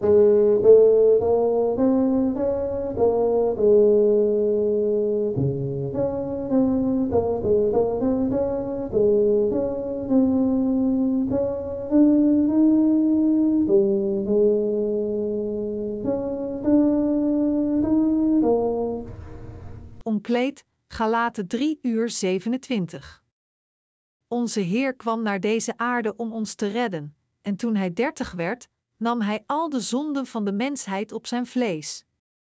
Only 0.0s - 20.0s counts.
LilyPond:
\new Staff \with { instrumentName = "tuba" } { \time 4/4 \tempo 4 = 101 gis4 a4 ais4 c'4 | cis'4 ais4 gis2~ | gis4 cis4 cis'4 c'4 | ais8 gis8 ais8 c'8 cis'4 gis4 |
cis'4 c'2 cis'4 | d'4 dis'2 g4 | gis2. cis'4 | d'2 dis'4 ais4 | }